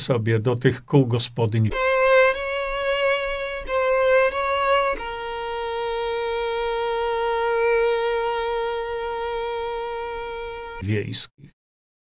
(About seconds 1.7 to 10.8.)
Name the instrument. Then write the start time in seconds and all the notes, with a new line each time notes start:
violin
1.72 C5
2.34 C#5
3.67 C5
4.31 C#5
4.98 A#4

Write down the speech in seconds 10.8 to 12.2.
wiejskich.